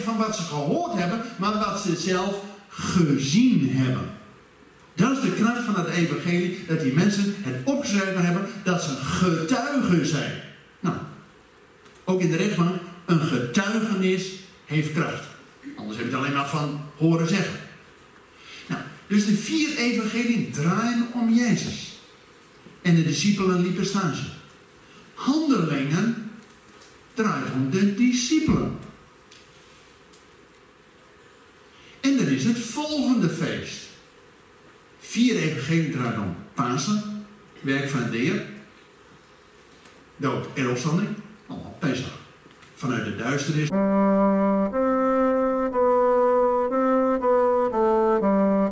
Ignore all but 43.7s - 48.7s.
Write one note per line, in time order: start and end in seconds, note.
43.70 44.70 G3
44.70 45.70 C4
45.71 46.70 B3
46.70 47.20 C4
47.20 47.70 B3
47.70 48.20 A3
48.20 48.70 G3